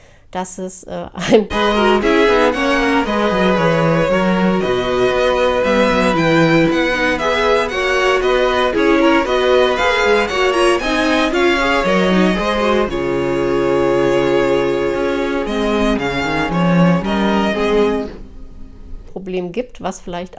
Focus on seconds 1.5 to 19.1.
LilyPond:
<<
  \new Staff \with { instrumentName = "violin" } { \time 4/4 \tempo 4 = 116 dis''4 e''4 fis''4 dis''4 | cis''2 dis''2 | e''4 g''4 fis''4 e''4 | fis''4 dis''4 cis''4 dis''4 |
f''4 fis''8 ais''8 gis''4 f''4 | dis''2 cis''2~ | cis''2. dis''4 | f''4 cis''4 dis''2 | }
  \new Staff \with { instrumentName = "violin" } { \time 4/4 b'8 ais'8 gis'4 cis''8 ais'8 b'4~ | b'4 ais'4 b'2~ | b'1 | cis''4 b'4 gis'8 ais'8 b'4~ |
b'4 cis''4 dis''4 cis''4~ | cis''4 c''4 gis'2~ | gis'1~ | gis'2 ais'4 gis'4 | }
  \new Staff \with { instrumentName = "viola" } { \time 4/4 gis'8 fis'8 e'8 dis'8 cis'4 gis'4~ | gis'4 fis'2. | b4 e'4. dis'8 gis'4 | fis'2 e'4 fis'4 |
gis'4 fis'8 f'8 dis'4 f'8 gis'8 | ais'8 dis'8 gis'8 fis'8 f'2~ | f'2. c'4 | cis'2. c'4 | }
  \new Staff \with { instrumentName = "cello" } { \time 4/4 gis4 cis'8 b8 ais4 gis8 fis8 | e4 fis4 b,4 b4 | g8 fis8 e4 b2 | ais4 b4 cis'4 b4 |
ais8 gis8 ais4 c'4 cis'4 | fis4 gis4 cis2~ | cis2 cis'4 gis4 | cis8 dis8 f4 g4 gis4 | }
>>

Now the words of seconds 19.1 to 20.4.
Problem gibt, was vielleicht